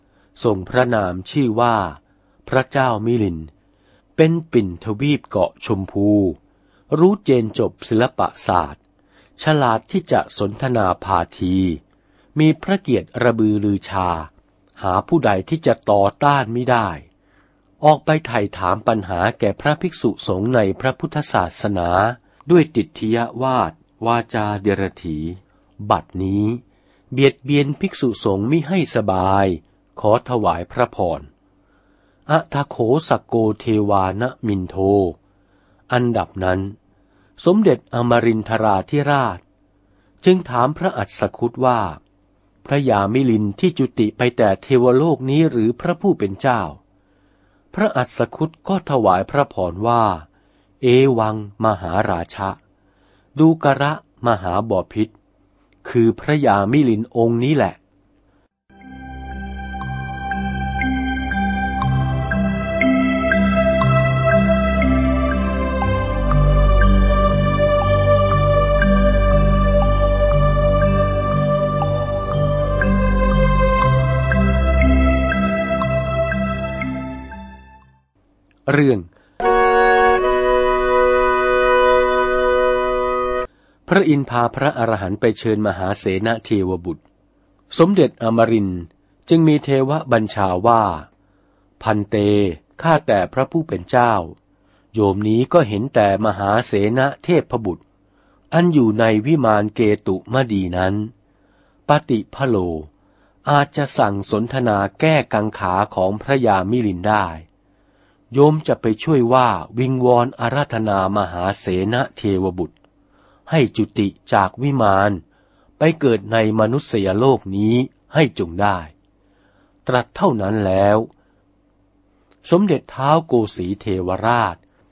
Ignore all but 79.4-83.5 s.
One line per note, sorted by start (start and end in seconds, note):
79.40 80.18 A#3
79.40 83.45 F#4
79.40 80.20 C#5
79.40 80.17 F#5
80.19 83.45 B3
80.19 83.45 B4
80.19 83.45 D#5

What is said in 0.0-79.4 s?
ทรงพระนามชื่อว่าพระเจ้ามิลินเป็นปิ่นทวีปเกาะชมพูรู้เจนจบศิลปศาสตร์ฉลาดที่จะสนทนาพาทีมีพระเกียรติระบือลือชาหาผู้ใดที่จะต่อต้านไม่ได้ออกไปไถ่ถามปัญหาแก่พระภิกษุสงฆ์ในพระพุทธศาสนาด้วยติทยวาดวาจาเดรถีบัดนี้เบียดเบียนภิกษุสงฆ์มิให้สบายขอถวายพระพรอะทะโขสกโกเทวานมินโทอันดับนั้นสมเด็จอมรินทราธิราชจึงถามพระอัศคุตว่าพระยามิลินที่จุติไปแต่เทวโลกนี้หรือพระผู้เป็นเจ้าพระอัศคุตก็ถวายพระพรว่าเอวังมหาราชะดูกระมหาบอพิษคือพระยามิลินองค์นี้แหละเรื่อง